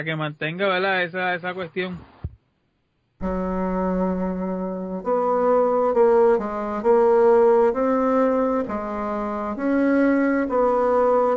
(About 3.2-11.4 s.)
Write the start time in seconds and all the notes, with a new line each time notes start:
3.21 F#3
5.03 B3
5.94 A#3
6.38 G#3
6.82 A#3
7.73 C4
8.68 G#3
9.56 C#4
10.49 B3